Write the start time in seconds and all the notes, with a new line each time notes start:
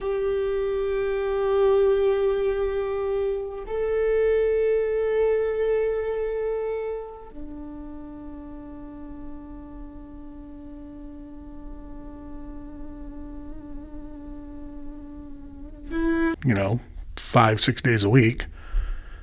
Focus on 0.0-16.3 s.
0.00 G4
3.67 A4
7.30 D4
15.91 E4